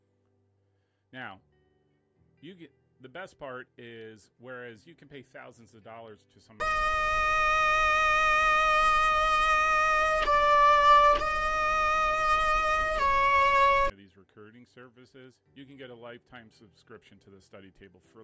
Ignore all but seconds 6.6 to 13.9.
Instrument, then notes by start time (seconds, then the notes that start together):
viola
6.60 D#5
10.25 D5
11.20 D#5
12.98 C#5